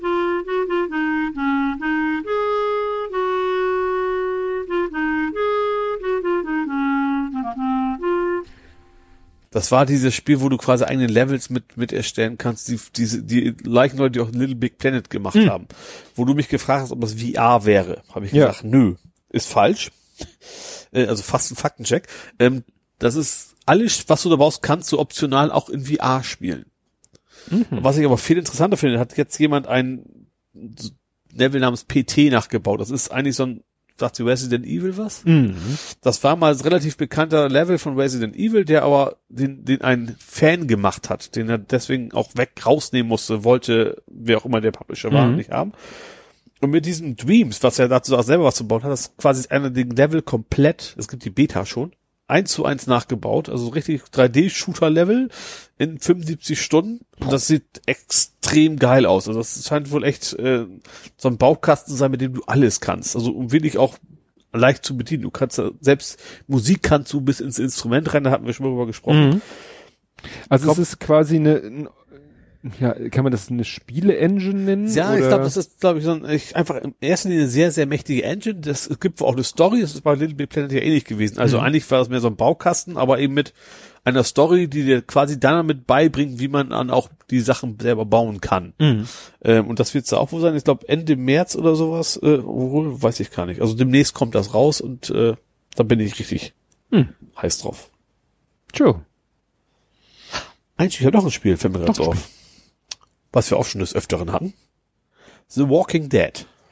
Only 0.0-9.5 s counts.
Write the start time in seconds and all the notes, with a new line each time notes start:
0.00 F4
0.44 F#4
0.66 F4
0.88 D#4
1.32 C#4
1.78 D#4
2.24 G#4
3.09 F#4
4.66 F4
4.89 D#4
5.32 G#4
6.00 F#4
6.21 F4
6.43 D#4
6.65 C#4
7.31 C4
7.42 A#3
7.54 C4
7.98 F4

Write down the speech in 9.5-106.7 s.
Das war dieses Spiel, wo du quasi eigene Levels mit, mit erstellen kannst, die, diese, die gleichen Leute, die auch Little Big Planet gemacht Mhm. haben. Wo du mich gefragt hast, ob das VR wäre. Habe ich Ja. gesagt, nö, ist falsch. Äh, also fast ein Faktencheck. Ähm, das ist alles, was du da brauchst, kannst du optional auch in VR spielen. Mhm. Was ich aber viel interessanter finde, hat jetzt jemand ein Level namens PT nachgebaut. Das ist eigentlich so ein, sagt sie Resident Evil was? Mhm. Das war mal ein relativ bekannter Level von Resident Evil, der aber den, den ein Fan gemacht hat, den er deswegen auch weg rausnehmen musste, wollte, wer auch immer der Publisher war, Mhm. nicht haben. Und mit diesem Dreams, was er dazu auch selber was zu bauen hat, das quasi einer den Level komplett, es gibt die Beta schon, eins zu eins nachgebaut, also richtig 3D-Shooter-Level in 75 Stunden. Und das sieht extrem geil aus. Also das scheint wohl echt äh, so ein Baukasten zu sein, mit dem du alles kannst. Also um wirklich auch leicht zu bedienen. Du kannst selbst Musik kannst du bis ins Instrument rein, da hatten wir schon mal drüber gesprochen. Mhm. Also Komm. es ist quasi eine, ein- ja, kann man das eine Spiele-Engine nennen? Ja, oder? ich glaube, das ist, glaube ich, so ein, ich, einfach in erster Linie eine sehr, sehr mächtige Engine. Das es gibt auch eine Story, das ist bei Little Big Planet ja ähnlich gewesen. Also Mhm. eigentlich war das mehr so ein Baukasten, aber eben mit einer Story, die dir quasi dann damit beibringt, wie man dann auch die Sachen selber bauen kann. Mhm. Ähm, und das wird da auch wohl sein. Ich glaube Ende März oder sowas, äh, weiß ich gar nicht. Also demnächst kommt das raus und äh, da bin ich richtig Hm. heiß drauf. Joe. Eigentlich ja noch ein Spiel, fällt mir gerade auf. Was wir auch schon des Öfteren hatten. The Walking Dead.